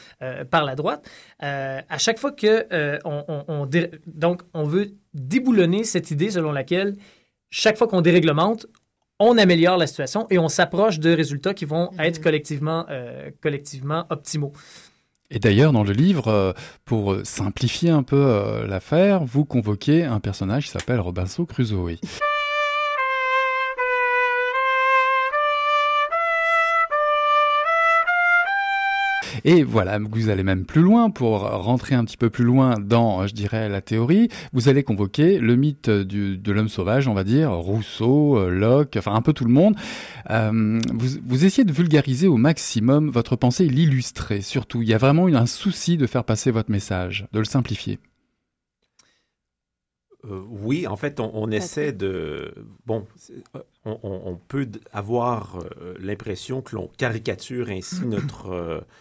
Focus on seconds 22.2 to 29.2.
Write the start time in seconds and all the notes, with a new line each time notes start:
22.20 D5
22.97 C5
23.77 B4
24.53 C5
25.31 D5
26.10 E5
26.90 D5
27.64 E5
28.06 F5
28.46 G5